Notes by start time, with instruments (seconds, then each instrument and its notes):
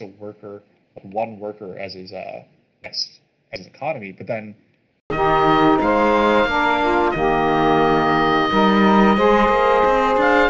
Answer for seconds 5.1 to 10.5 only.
5.10 cello D#3, saxophone D#4 G4, oboe D#5
5.81 cello G#3, saxophone C5, oboe F5
6.44 cello A#3, saxophone D4
6.50 saxophone A#4
6.81 saxophone F4
7.11 cello D#3, saxophone A#3 G4, oboe D#5
8.50 cello G3, saxophone D#4 A#4
9.16 cello G#3, saxophone G#4 C5
9.48 cello A#3
9.85 cello C4
10.16 cello D4, oboe F5